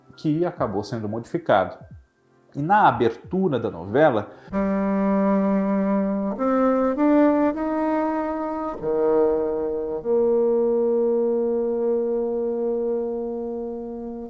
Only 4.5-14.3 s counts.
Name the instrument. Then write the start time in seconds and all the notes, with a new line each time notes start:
bassoon
4.51 G3
6.37 C4
6.96 D4
7.54 D#4
8.81 D#3
10.01 A#3